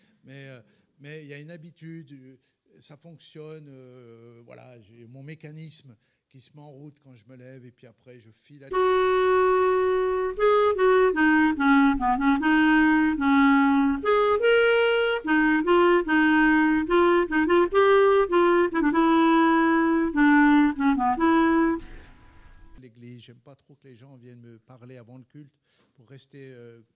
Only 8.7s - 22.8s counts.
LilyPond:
\new Staff \with { instrumentName = "clarinet" } { \time 4/4 \tempo 4 = 147 fis'1 | gis'4 fis'4 dis'4 cis'4 | b8 cis'8 dis'2 cis'4~ | cis'4 gis'4 ais'2 |
dis'4 f'4 dis'2 | f'4 dis'8 f'8 g'4. f'8~ | f'8 e'16 d'16 e'2. | d'4. cis'8 b8 e'4. | }